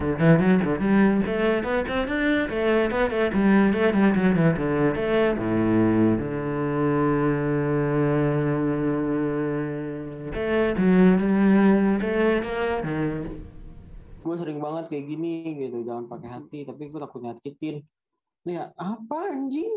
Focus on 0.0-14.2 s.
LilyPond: \new Staff \with { instrumentName = "cello" } { \time 4/4 \tempo 4 = 145 d8 e8 fis8 d8 g4 a4 | b8 c'8 d'4 a4 b8 a8 | g4 a8 g8 fis8 e8 d4 | a4 a,2 d4~ |
d1~ | d1~ | d4 a4 fis4 g4~ | g4 a4 ais4 dis4 | }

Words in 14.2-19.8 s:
Gue sering banget kayak gini gitu. Jangan pakai hati tapi gue takut nyakitin. Nih ya, apa anjing?